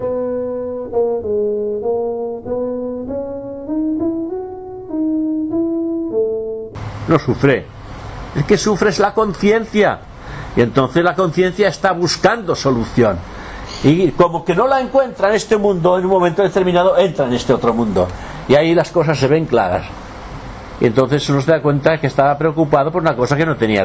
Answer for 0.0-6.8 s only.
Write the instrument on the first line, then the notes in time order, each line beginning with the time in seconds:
tuba
0.00 B3
0.92 A#3
1.22 G#3
1.81 A#3
2.45 B3
3.07 C#4
3.67 D#4
3.99 E4
4.29 F#4
4.89 D#4
5.50 E4
6.10 A3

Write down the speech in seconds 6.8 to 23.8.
no sufre. El que sufre es la conciencia. Y entonces la conciencia está buscando solución. Y como que no la encuentra en este mundo, en un momento determinado entra en este otro mundo. Y ahí las cosas se ven claras. Y entonces uno se da cuenta que estaba preocupado por una cosa que no tenía